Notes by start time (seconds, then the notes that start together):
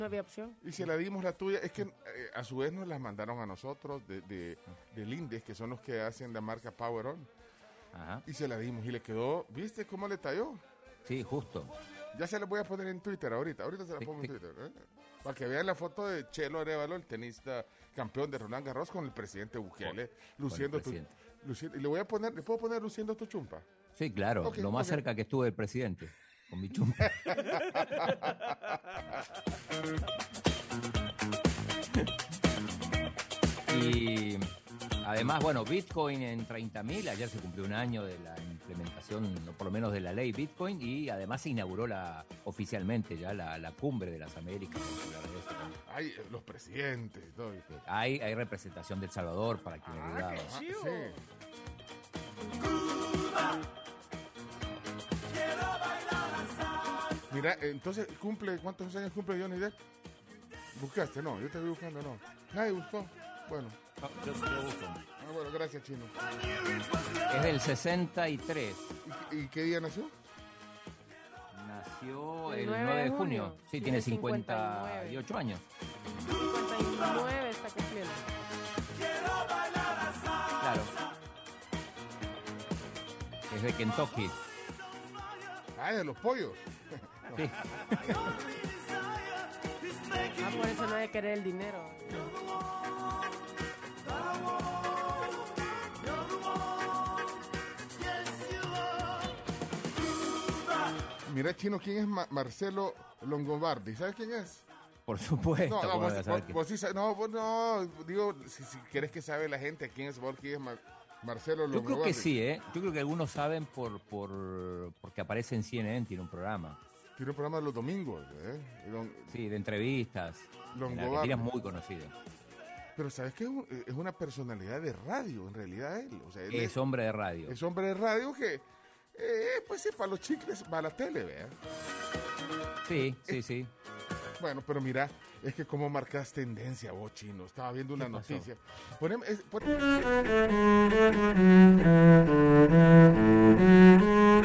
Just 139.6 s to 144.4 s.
139.65 D4
139.80 C#4
140.03 B3
140.27 A3
140.49 G#3
140.91 A3
141.14 G#3
141.34 F#3
141.83 E3
142.26 D3
142.69 E3
143.14 A2
143.57 F#3
143.99 G#3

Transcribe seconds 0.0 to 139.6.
había opción. Y se la dimos la tuya. Es que eh, a su vez nos las mandaron a nosotros de, de, del Indes, que son los que hacen la marca Power On. Ajá. Y se la dimos y le quedó, ¿viste cómo le talló? Sí, justo. Ya se la voy a poner en Twitter ahorita. Ahorita se la pongo en Twitter. ¿eh? Para que vean la foto de Chelo Arevalo, el tenista campeón de Roland Garros, con el presidente Bukele, luciendo presidente. Luci- y le voy a poner, ¿le puedo poner luciendo tu chumpa? Sí, claro, lo más cerca que estuve del presidente, con mi chumpa. y además, bueno, Bitcoin en 30.000, ayer se cumplió un año de la implementación, o por lo menos de la ley Bitcoin, y además se inauguró la, oficialmente ya la, la cumbre de las Américas. vamos a hablar de eso también. Ay, eh, los presidentes. todo. Hay, hay representación del Salvador para quienes Ah, dudaban. qué chido. sí. Mira, entonces, cumple, ¿cuántos años cumple Johnny Depp? ¿Buscaste? No, yo te vi buscando, no. Nadie buscó. Bueno, busco. ah, bueno, gracias, Chino. Es del 63. ¿Y, y qué día nació? Nació El el 9 9 de junio. junio. Sí, Tiene tiene 59. 58 años. 59 está cumpliendo. Claro. Es de Kentucky. Ah, de los pollos. Sí. Ah, por eso no hay que querer el dinero. Mira, Chino, ¿quién es Ma- Marcelo Longobardi? ¿Sabes quién es? Por supuesto. No, no, ¿cómo vos, vos- sí no, vos no, digo, si, si quieres que sabe la gente quién es quién es Ma- Marcelo Yo Longobardi. creo que sí, ¿eh? Yo creo que algunos saben por, por porque aparece en CNN, tiene un programa. Tiene un programa los domingos, ¿eh? Sí, de entrevistas. En Longobardi. Argentina es muy conocido. Pero ¿sabes qué? Es un- es una personalidad de radio, en realidad, él. O sea, él Es hombre de radio. es hombre de radio que, eh, pues sí, para los chicles, va a la tele, ¿vea? Sí, sí, sí. Bueno, pero mira, es que cómo marcas tendencia vos, chino. Estaba viendo una noticia. Poneme, es-